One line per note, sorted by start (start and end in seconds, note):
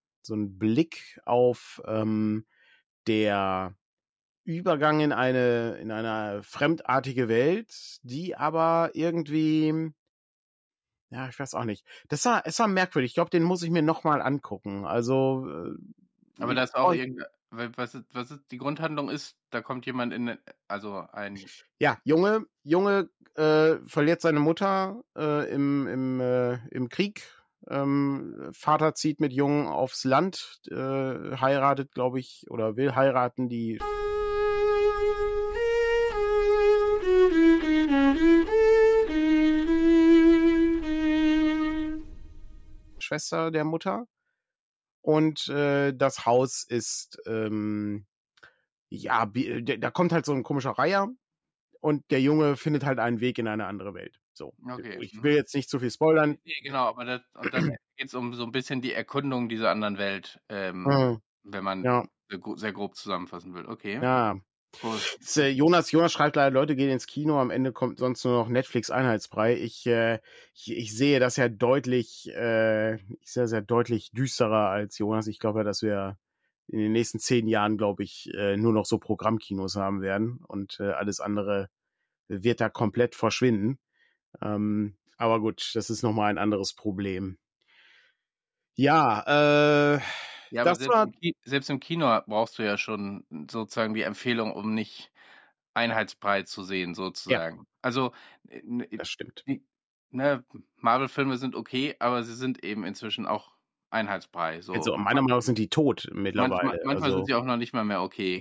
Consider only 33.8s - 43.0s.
33.80 35.55 G#4
35.55 36.12 A#4
36.12 37.00 G#4
37.02 37.31 F#4
37.31 37.60 E4
37.61 37.88 D#4
37.88 38.14 C#4
38.14 38.44 E4
38.47 39.06 A4
39.08 39.66 D#4
39.66 40.82 E4
40.82 41.99 D#4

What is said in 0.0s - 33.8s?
so ein Blick auf ähm, der Übergang in eine, in eine fremdartige Welt, die aber irgendwie, ja, ich weiß auch nicht. Das war, es war merkwürdig. Ich glaube, den muss ich mir nochmal angucken. Also, äh, aber das auch irgendwie, was ist, was ist die Grundhandlung ist, da kommt jemand in, also ein. Ja, Junge, Junge äh, verliert seine Mutter äh, im, im, äh, im Krieg. Ähm, Vater zieht mit Jungen aufs Land, äh, heiratet, glaube ich, oder will heiraten die